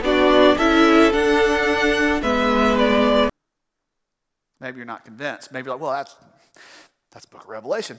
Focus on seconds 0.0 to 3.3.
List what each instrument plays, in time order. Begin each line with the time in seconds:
0.00 cello B3, viola D4, violin F#4 D5
0.56 cello C#4, viola E4, violin A4 E5
1.12 viola D4, cello D4, violin F#5
2.21 cello G#3, viola B3, violin B4 E5
2.78 violin D5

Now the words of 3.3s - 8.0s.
Maybe you're not convinced. Maybe you're like, well, that's, that's book of Revelation.